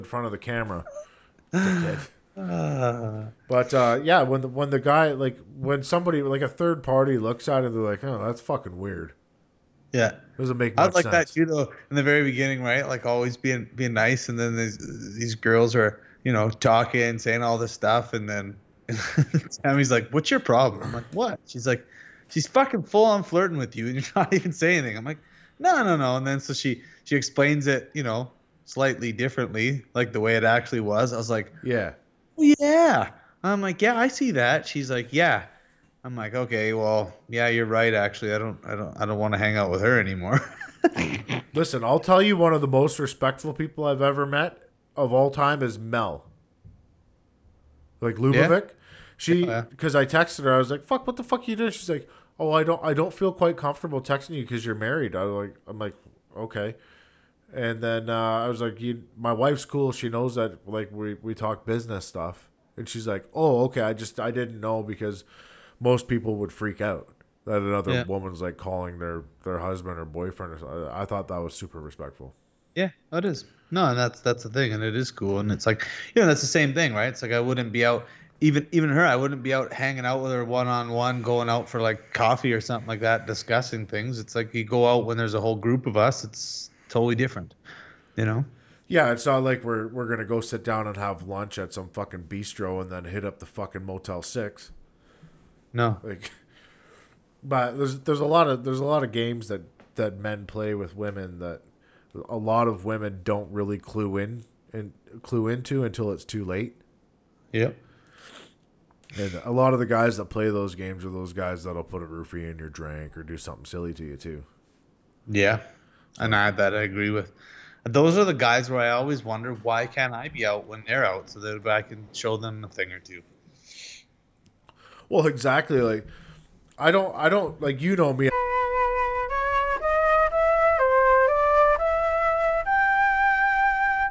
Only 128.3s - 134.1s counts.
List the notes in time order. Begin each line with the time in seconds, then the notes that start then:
128.30 B4
129.29 C#5
129.80 D#5
130.31 E5
130.78 C5
131.27 D5
131.78 E5
132.65 G5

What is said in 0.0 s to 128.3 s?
front of the camera. Dickhead. But uh, yeah, when the when the guy like when somebody like a third party looks at it, they're like, "Oh, that's fucking weird." Yeah, It Doesn't make I like sense. that too, though. In the very beginning, right? Like always being being nice, and then these these girls are you know talking, saying all this stuff, and then Tammy's like, "What's your problem?" I'm like, "What?" She's like, "She's fucking full on flirting with you, and you're not even saying anything." I'm like, "No, no, no." And then so she she explains it, you know, slightly differently, like the way it actually was. I was like, Yeah, "Oh, yeah." I'm like, "Yeah, I see that." She's like, "Yeah." I'm like, "Okay, well, yeah, you're right. Actually, I don't, I don't, I don't want to hang out with her anymore." listen, I'll tell you, one of the most respectful people I've ever met of all time is Mel. Like Lubovic. She Yeah. because I texted her, I was like, "Fuck, what the fuck you doing?" She's like, "Oh, I don't, I don't feel quite comfortable texting you because you're married." I was like, "I'm like, okay." And then uh, I was like, you, "My wife's cool. She knows that like we we talk business stuff." And she's like, "Oh, okay. I just I didn't know because most people would freak out that another Yeah. woman's like calling their their husband or boyfriend or something." I thought that was super respectful. Yeah, oh, it is. No, and that's that's the thing, and it is cool, and it's like you know that's the same thing, right? It's like I wouldn't be out, even even her, I wouldn't be out hanging out with her one on one, going out for like coffee or something like that, discussing things. It's like you go out when there's a whole group of us. It's totally different, you know. Yeah, it's not like we're we're gonna go sit down and have lunch at some fucking bistro and then hit up the fucking Motel Six. No, Like, but there's there's a lot of there's a lot of games that that men play with women that a lot of women don't really clue in and clue into until it's too late. yep, And a lot of the guys that play those games are those guys that'll put a roofie in your drink or do something silly to you too. yeah, and I that I agree with. Those are the guys where I always wonder why can't I be out when they're out so that I can show them a thing or two. Well, exactly. Like, I don't I don't like you know me.